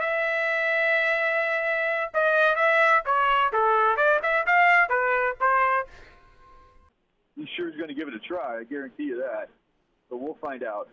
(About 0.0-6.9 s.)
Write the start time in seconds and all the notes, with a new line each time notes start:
0.00 E5
2.13 D#5
2.55 E5
3.05 C#5
3.52 A4
3.96 D5
4.22 E5
4.46 F5
4.89 B4
5.40 C5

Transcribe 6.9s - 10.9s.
he sure is going to give it a try. I guarantee you that. But we'll find out.